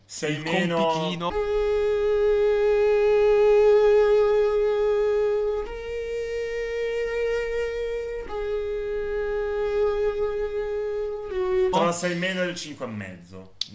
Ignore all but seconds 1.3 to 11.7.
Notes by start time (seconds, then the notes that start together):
1.30 G#4
5.65 A#4
8.28 G#4
11.30 F#4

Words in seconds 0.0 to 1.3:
6 meno compitino...